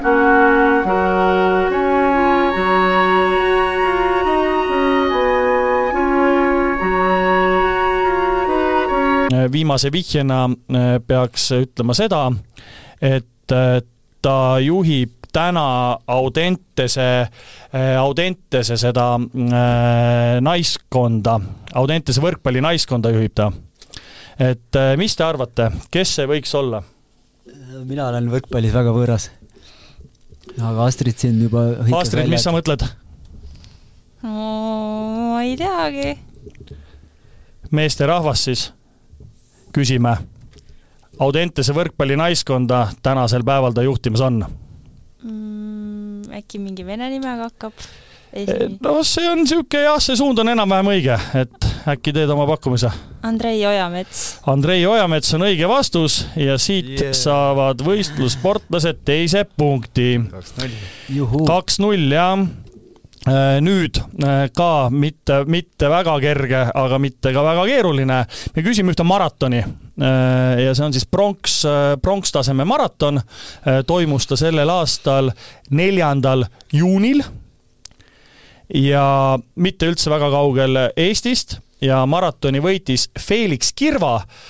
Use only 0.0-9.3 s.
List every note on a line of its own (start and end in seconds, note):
0.00 0.83 A#3
0.00 0.85 C#4
0.00 0.86 F#4
0.00 1.71 F#5
0.83 1.68 F#3
0.83 2.12 F#4
0.83 1.70 A#4
1.69 2.53 C#4
1.69 4.24 C#5
1.69 2.51 G#5
2.13 2.52 F4
2.51 3.38 F#3
2.51 5.90 F#4
2.51 5.04 A#5
3.38 3.80 F#4
3.83 4.24 F4
4.24 4.67 D#4
4.24 5.94 D#5
4.68 5.11 C#4
5.08 5.92 B3
5.08 6.77 G#5
5.91 6.76 C#4
5.91 6.76 F4
5.91 8.47 C#5
6.78 7.62 F#3
6.78 9.29 F#4
6.78 9.29 A#5
7.62 8.03 F#4
8.03 8.45 F4
8.46 8.89 D#4
8.46 8.87 B4
8.87 9.29 C#4
8.87 9.29 C#5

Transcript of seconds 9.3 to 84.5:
viimase vihjena peaks ütlema seda, et ta juhib täna Audentese, äh, Audentese seda äh, naiskonda, Audentese võrkpallinaiskonda juhib ta. et äh, mis te arvate, kes see võiks olla? mina olen võrkpallis väga võõras. aga Astrid siin juba Astrid, mis sa mõtled? no ma ei teagi. Meesterahvas siis, küsime. Audentese võrkpallinaiskonda tänasel päeval ta juhtimas on mm,? äkki mingi vene nimega hakkab? no see on niisugune jah, see suund on enam-vähem õige, et äkki teed oma pakkumise? Andrei Ojamets. Andrei Ojamets on õige vastus ja siit yeah. saavad võistlussportlased teise punkti. kaks-null, jah äh, nüüd äh, ka mitte, mitte väga kerge, aga mitte ka väga keeruline. me küsime ühte maratoni Äh, ja see on siis pronks, äh, pronkstaseme maraton. Äh, toimus ta sellel aastal neljandal juunil. ja mitte üldse väga kaugel Eestist ja maratoni võitis Felix Kirva